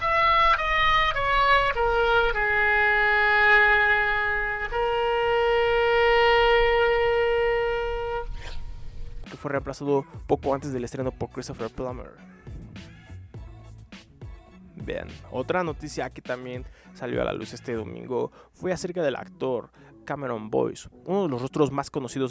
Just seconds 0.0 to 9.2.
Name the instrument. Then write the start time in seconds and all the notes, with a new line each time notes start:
oboe
0.00 E5
0.57 D#5
1.14 C#5
1.75 A#4
2.33 G#4
4.71 A#4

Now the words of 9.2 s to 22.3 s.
que fue reemplazado poco antes del estreno por Christopher Plummer. Otra noticia que también salió a la luz este domingo fue acerca del actor Cameron Boyce, uno de los rostros más conocidos